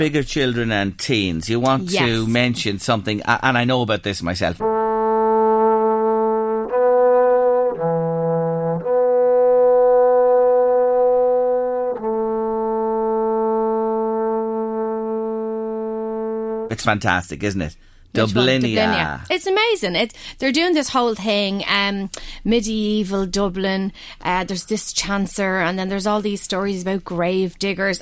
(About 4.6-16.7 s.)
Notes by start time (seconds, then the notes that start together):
4.60 A3
6.69 B3
7.75 E3
8.80 B3
11.98 A3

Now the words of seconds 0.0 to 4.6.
bigger children and teens. You want to mention something, and I know about this myself.